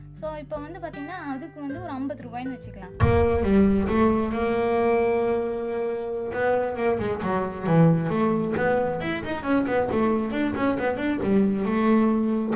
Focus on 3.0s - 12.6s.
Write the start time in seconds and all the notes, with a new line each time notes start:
3.00 A#3
3.43 G3
3.88 A3
4.32 A#3
6.32 B3
6.76 A#3
6.99 G#3
7.22 F#3
7.66 E3
8.09 A3
8.56 B3
9.00 E4
9.24 D#4
9.43 C#4
9.66 B3
9.92 A3
10.31 D4
10.55 C#4
10.78 B3
10.97 D4
11.23 G3
11.65 A3